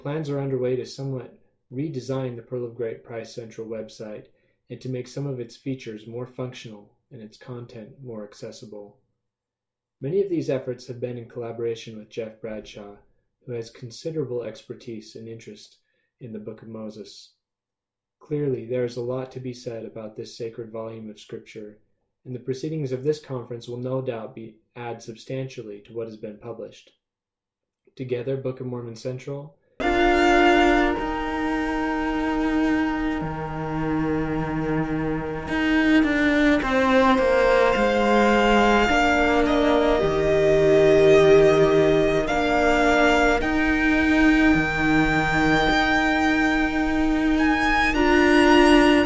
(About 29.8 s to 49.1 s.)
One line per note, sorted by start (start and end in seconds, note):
29.80 30.94 D4
29.80 30.94 F4
29.80 36.60 A#4
29.80 30.93 F5
30.93 38.87 D#4
30.93 33.21 D#4
30.93 37.72 G5
33.21 35.47 D#3
35.48 36.03 D#4
36.03 36.60 D4
36.62 37.18 C4
36.62 38.87 C5
37.18 37.74 A#3
37.72 38.88 G#3
37.72 39.41 F5
38.87 40.02 A#3
38.87 39.99 D4
38.87 49.05 A#4
39.46 42.27 D#5
39.99 42.28 D#3
39.99 42.26 G4
42.26 43.42 A#3
42.26 43.39 D4
42.26 43.40 F5
43.39 47.92 D#4
43.39 44.54 D#4
43.39 47.37 G5
44.54 45.67 D#3
45.69 47.93 D#4
47.38 47.94 G#5
47.93 49.05 D4
47.93 49.05 F4
47.93 49.05 A#5